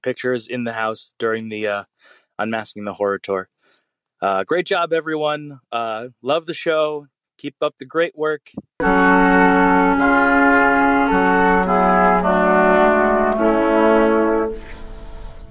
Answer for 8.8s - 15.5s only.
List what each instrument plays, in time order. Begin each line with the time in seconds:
8.80 bassoon F#3, clarinet C#4, oboe F#4, flute A4
9.97 bassoon C#3, oboe F4, flute G#4
11.07 bassoon F#3, oboe F#4, flute A4
11.63 clarinet B3, oboe E4, flute G#4
12.20 clarinet A3, oboe D4, flute F#4
12.80 bassoon G#3
13.37 bassoon A3, oboe C#4, flute E4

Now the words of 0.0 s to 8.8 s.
pictures in the house during the uh, Unmasking the Horror Tour. Uh, great job, everyone. Uh, love the show. Keep up the great work,